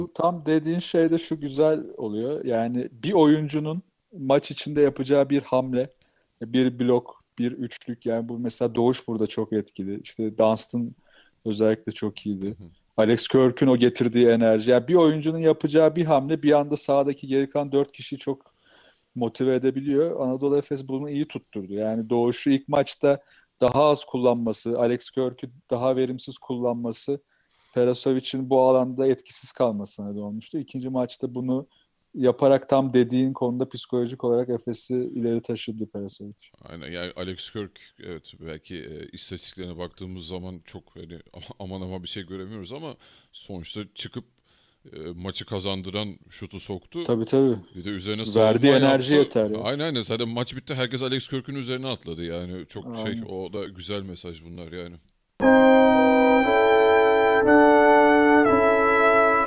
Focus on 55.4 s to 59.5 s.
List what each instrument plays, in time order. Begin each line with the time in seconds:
55.40 tuba C4, trombone D#4, horn C5, trumpet G5
55.94 horn B4
56.41 tuba C#4, trombone E4, horn A4
57.43 trombone D4, tuba D4, trumpet F#5
58.44 tuba C#4, trombone E4, trumpet E5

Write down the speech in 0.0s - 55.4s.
bu tam dediğin şey de şu güzel oluyor. Yani bir oyuncunun maç içinde yapacağı bir hamle, bir blok, bir üçlük yani bu mesela Doğuş burada çok etkili. İşte Dunstan özellikle çok iyiydi. Alex Kirk'ün o getirdiği enerji. Yani bir oyuncunun yapacağı bir hamle bir anda sahadaki geri kalan dört kişiyi çok motive edebiliyor. Anadolu Efes bunu iyi tutturdu. Yani Doğuş'u ilk maçta daha az kullanması, Alex Kirk'ü daha verimsiz kullanması Perasovic'in bu alanda etkisiz kalmasına neden olmuştu. İkinci maçta bunu yaparak tam dediğin konuda psikolojik olarak Efes'i ileri taşıdı Perasovic. Aynen yani Alex Kirk evet belki e, istatistiklerine baktığımız zaman çok hani aman ama bir şey göremiyoruz ama sonuçta çıkıp e, maçı kazandıran şutu soktu. Tabii tabii. Bir de üzerine Verdiği enerji yaptı. yeter ya. Aynen aynen zaten maç bitti herkes Alex Kirk'ün üzerine atladı yani çok şey Aynen. o da güzel mesaj bunlar yani.